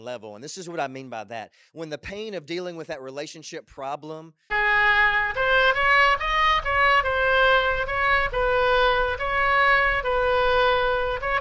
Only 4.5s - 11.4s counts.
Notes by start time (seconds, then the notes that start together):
4.50 G#4
5.35 C5
5.74 C#5
6.19 D#5
6.64 C#5
7.03 C5
7.86 C#5
8.32 B4
9.18 C#5
10.03 B4
11.21 C#5